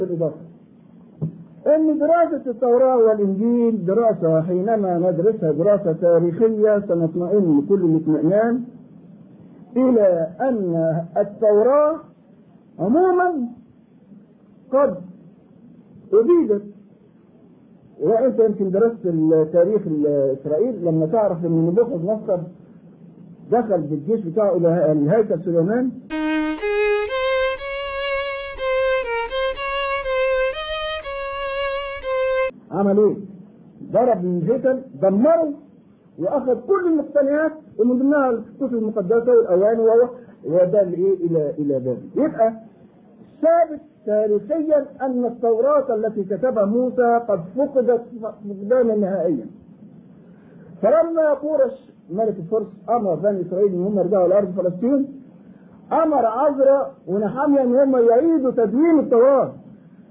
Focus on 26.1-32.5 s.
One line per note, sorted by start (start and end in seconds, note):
26.10 26.59 D#4
26.60 27.07 G#4
27.07 27.57 C5
27.58 28.56 C#5
28.58 29.03 C5
29.03 29.28 A#4
29.29 29.54 C5
29.56 30.03 C#5
30.03 30.53 C5
30.53 31.02 D#5
31.03 32.01 C#5
32.02 32.50 C5